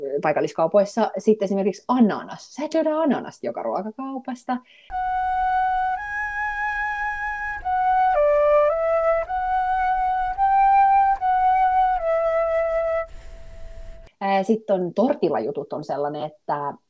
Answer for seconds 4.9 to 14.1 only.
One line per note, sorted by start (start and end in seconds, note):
4.90 5.96 F#5
5.96 7.59 G#5
7.62 8.15 F#5
8.15 8.69 D5
8.69 9.24 E5
9.26 10.35 F#5
10.35 11.17 G5
11.18 11.98 F#5
11.98 13.07 E5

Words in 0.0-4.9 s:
paikalliskaupoissa sitten esimerkiksi ananas. Sä et löydä ananasta joka ruokakaupasta.